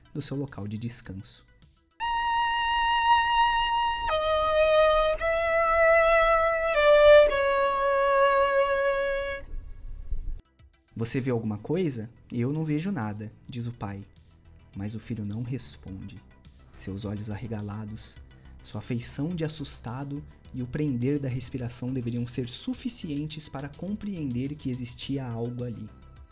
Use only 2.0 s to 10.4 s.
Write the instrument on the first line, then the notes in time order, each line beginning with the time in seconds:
violin
2.00 A#5
4.09 D#5
5.19 E5
6.74 D5
7.29 C#5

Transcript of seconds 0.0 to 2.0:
do seu local de descanso.